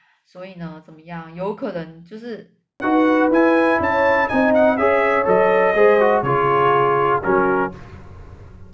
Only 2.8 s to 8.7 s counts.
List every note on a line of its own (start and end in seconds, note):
2.80 3.30 D#4
2.80 3.31 F#4
2.80 3.81 B4
2.80 3.29 F#5
3.30 3.79 E4
3.30 4.28 E4
3.30 3.81 G#5
3.79 4.28 C#4
3.79 4.30 C#5
3.79 4.28 A5
4.28 4.77 C4
4.28 4.77 D#4
4.28 4.79 D#5
4.28 4.53 G#5
4.54 4.77 F#5
4.77 5.26 C#4
4.77 5.25 G#4
4.77 5.75 C#5
4.77 5.26 E5
5.25 5.74 F#3
5.25 5.73 A4
5.25 6.22 D#5
5.74 6.22 G#3
5.74 6.00 G#4
5.74 6.24 C5
6.00 6.24 F#4
6.22 7.20 C#3
6.22 7.22 F4
6.22 7.23 G#4
6.22 7.20 C#5
7.22 7.73 F#3
7.22 7.71 C#4
7.22 7.72 F#4
7.22 7.72 A#4